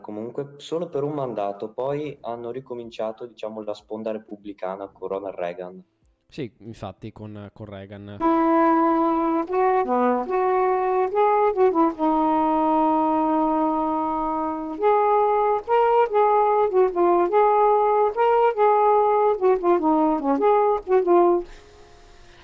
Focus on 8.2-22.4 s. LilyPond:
\new Staff \with { instrumentName = "saxophone" } { \time 4/4 \tempo 4 = 145 e'2. fis'4 | b4 fis'2 gis'4 | fis'8 e'8 dis'2.~ | dis'1 |
gis'2 ais'4 gis'4~ | gis'8 fis'8 f'4 gis'2 | ais'4 gis'2 fis'8 f'8 | dis'4 cis'8 gis'4 fis'8 f'4 | }